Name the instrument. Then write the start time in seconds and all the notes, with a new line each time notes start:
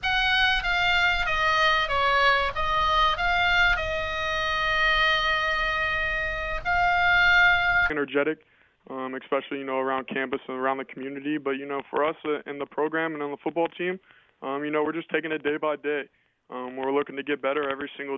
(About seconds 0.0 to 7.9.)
oboe
0.03 F#5
0.63 F5
1.25 D#5
1.88 C#5
2.55 D#5
3.17 F5
3.76 D#5
6.65 F5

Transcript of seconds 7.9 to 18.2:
energetic, um, especially you know around campus and around the community. But you know, for us uh, in the program and on the football team, um, you know, we're just taking it day by day. Um, we're looking to get better every single